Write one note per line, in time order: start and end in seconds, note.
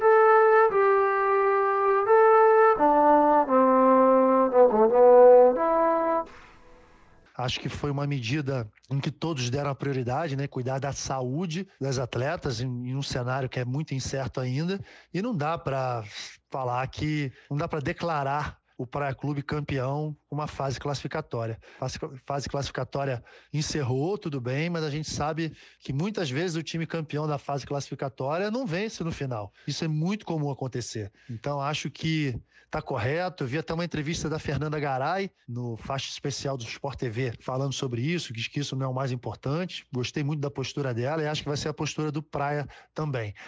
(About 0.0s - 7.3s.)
0.00 0.70 A4
0.70 2.06 G4
2.06 2.76 A4
2.78 3.47 D4
3.47 4.51 C4
4.51 4.68 B3
4.71 4.89 A3
4.89 5.55 B3
5.55 6.25 E4